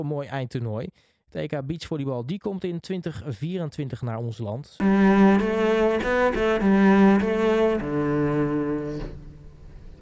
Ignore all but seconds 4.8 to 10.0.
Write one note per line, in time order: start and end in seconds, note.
4.80 5.39 G3
5.39 5.99 A3
6.03 6.33 B3
6.34 6.60 A3
6.60 7.20 G3
7.20 7.79 A3
7.80 8.99 D3